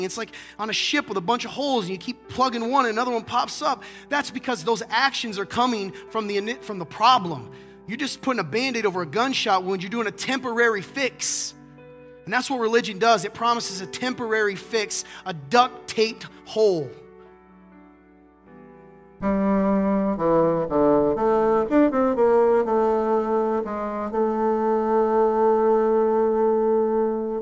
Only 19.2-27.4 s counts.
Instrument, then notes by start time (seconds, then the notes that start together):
bassoon
19.21 G3
20.17 E3
20.69 D3
21.15 A3
21.69 D4
21.91 C4
22.15 A#3
22.64 A3
23.64 G#3
24.11 A3